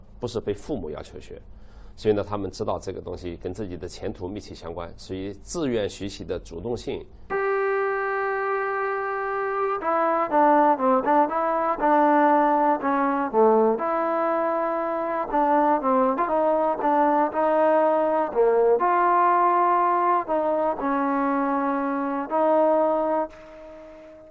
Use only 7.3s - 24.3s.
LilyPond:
\new Staff \with { instrumentName = "trombone" } { \time 4/4 \tempo 4 = 120 g'1~ | g'4 e'4 d'4 c'8 d'8 | e'4 d'2 cis'4 | a4 e'2. |
d'4 c'8. f'16 dis'4 d'4 | dis'2 ais4 f'4~ | f'2 dis'4 cis'4~ | cis'2 dis'2 | }